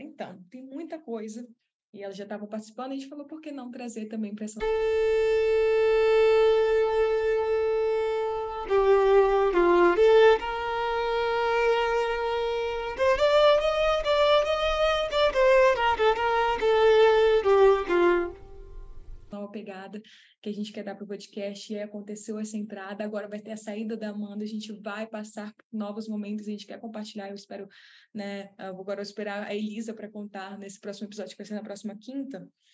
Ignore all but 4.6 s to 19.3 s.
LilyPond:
\new Staff \with { instrumentName = "violin" } { \time 4/4 \tempo 4 = 140 a'1~ | a'1~ | a'4. g'2 f'8~ | f'8 a'4 ais'2~ ais'8~ |
ais'2.~ ais'8 c''8 | d''4 dis''4 d''4 dis''4~ | dis''8 d''8 c''4 ais'8 a'8 ais'4 | a'2 g'4 f'4 | }